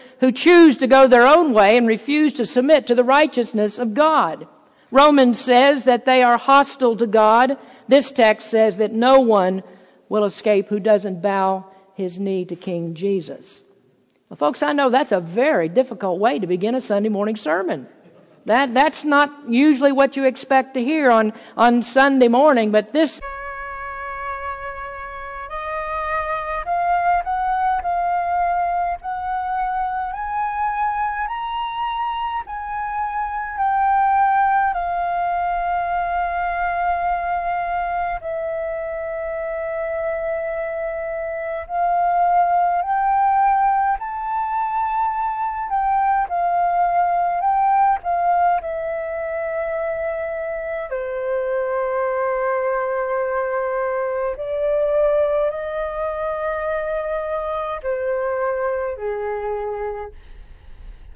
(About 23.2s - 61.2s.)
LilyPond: \new Staff \with { instrumentName = "flute" } { \time 4/4 \tempo 4 = 52 cis''2 dis''4 f''8 fis''8 | f''4 fis''4 gis''4 ais''4 | gis''4 g''4 f''2~ | f''4 e''2. |
f''4 g''4 a''4. g''8 | f''4 g''8 f''8 e''2 | c''2. d''4 | dis''2 c''4 gis'4 | }